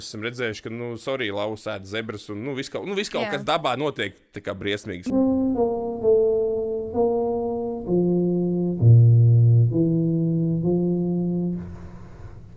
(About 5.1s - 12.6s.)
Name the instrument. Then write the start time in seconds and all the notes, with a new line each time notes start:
tuba
5.10 C4
5.55 A#3
6.01 A3
6.93 A#3
7.87 F3
8.80 A#2
9.71 E3
10.63 F3